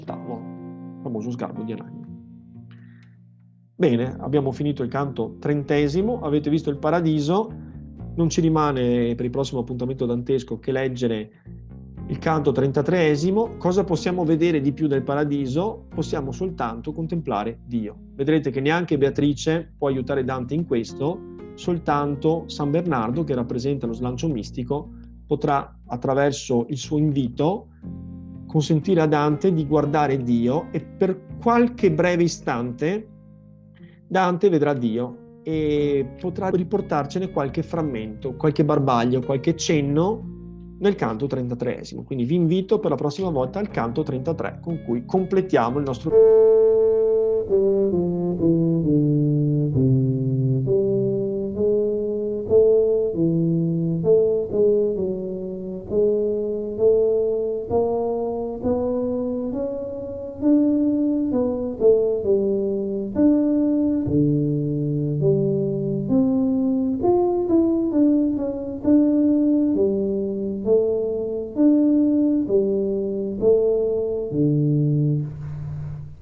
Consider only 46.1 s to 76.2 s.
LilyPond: \new Staff \with { instrumentName = "tuba" } { \time 4/4 \tempo 4 = 66 a4. g8 f8 e8 d4 | c4 g4 gis4 a8. e16~ | e8. a8 gis8 fis4 gis4 a16~ | a8. ais4 b4 cis'4 d'16~ |
d'8. b8 a8 g4 d'4 d16~ | d4 g4 c'4 f'8 e'8 | d'8 cis'8 d'4 g4 a4 | d'4 g4 a4 d4 | }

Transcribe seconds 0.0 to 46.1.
VIII, famoso sgarbo di Anagni. Bene, abbiamo finito il canto trentesimo, avete visto il paradiso, non ci rimane per il prossimo appuntamento dantesco che leggere il canto trentatreesimo. Cosa possiamo vedere di più del paradiso? Possiamo soltanto contemplare Dio. Vedrete che neanche Beatrice può aiutare Dante in questo, soltanto San Bernardo, che rappresenta lo slancio mistico, potrà attraverso il suo invito consentire a Dante di guardare Dio e per qualche breve istante Dante vedrà Dio e potrà riportarcene qualche frammento, qualche barbaglio, qualche cenno nel canto 33 Quindi vi invito per la prossima volta al canto 33 con cui completiamo il nostro